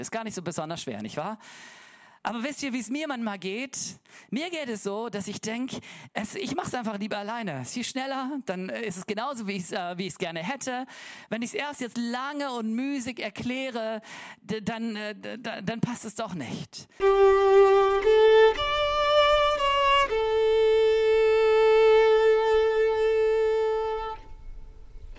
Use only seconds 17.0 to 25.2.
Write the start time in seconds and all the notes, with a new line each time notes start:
17.00 G4
18.04 A4
18.57 D5
19.57 C#5
20.09 A4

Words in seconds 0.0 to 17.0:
Ist gar nicht so besonders schwer, nicht wahr? Aber wisst ihr, wie es mir manchmal geht? Mir geht es so, dass ich denke, ich mache es einfach lieber alleine. Es ist viel schneller, dann ist es genauso, wie ich es äh, wie gerne hätte. Wenn ich es erst jetzt lange und müßig erkläre, dann, äh, dann passt es doch nicht.